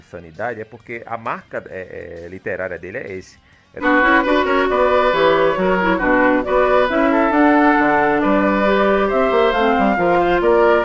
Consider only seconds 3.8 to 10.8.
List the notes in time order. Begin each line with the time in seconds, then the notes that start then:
3.80 B3 D4 F#4 B4
4.02 C#4 E4
4.23 D4 F#4 B4
4.45 C#4 A#4 C#5
4.69 B3 B4 D5
5.12 E3 G4 C#5
5.55 F#3 F#4 A#4
5.81 E4
5.97 B2 D4 F#4 B4
6.43 B3 F#4 B4 D5
6.88 C#4 E4 E5
7.11 A4
7.30 D4 F#5
7.78 D3
8.20 G3 B4 D5
8.65 G4
9.07 C4 C5 E5
9.31 A#3
9.52 A3 F5
9.58 C4
9.78 G3
9.96 F3 F4 A#4
10.19 C5
10.40 A#3 A#4 D5